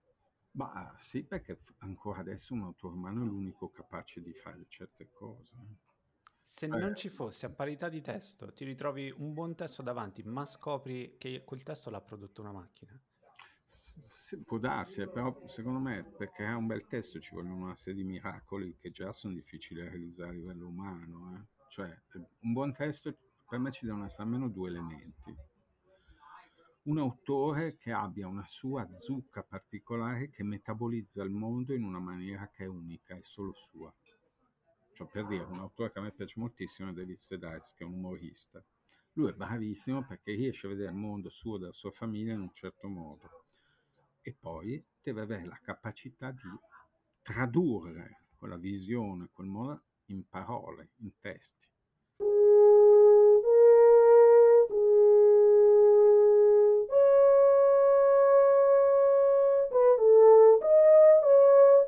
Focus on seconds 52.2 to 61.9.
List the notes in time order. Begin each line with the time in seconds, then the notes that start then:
52.20 G#4
53.43 A#4
54.70 G#4
56.89 C#5
59.71 B4
59.98 A4
60.61 D#5
61.22 C#5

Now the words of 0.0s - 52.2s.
Ma sì, perché ancora adesso un autore umano è l'unico capace di fare certe cose. Se eh. non ci fosse a parità di testo, ti ritrovi un buon testo davanti, ma scopri che quel testo l'ha prodotto una macchina. S- può darsi, eh, però secondo me per creare un bel testo ci vogliono una serie di miracoli che già sono difficili da realizzare a livello umano. Eh. Cioè, un buon testo per me ci devono essere almeno due elementi un autore che abbia una sua zucca particolare che metabolizza il mondo in una maniera che è unica, è solo sua. Cioè, per dire, un autore che a me piace moltissimo è David Sedaris, che è un umorista. Lui è bravissimo perché riesce a vedere il mondo suo e della sua famiglia in un certo modo. E poi deve avere la capacità di tradurre quella visione, quel modo in parole, in testi.